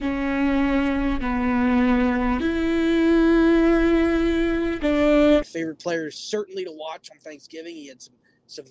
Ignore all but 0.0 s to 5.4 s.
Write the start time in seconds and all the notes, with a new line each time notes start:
0.01 C#4
1.21 B3
2.40 E4
4.82 D4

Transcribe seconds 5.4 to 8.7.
favorite player certainly to watch on Thanksgiving. He had some some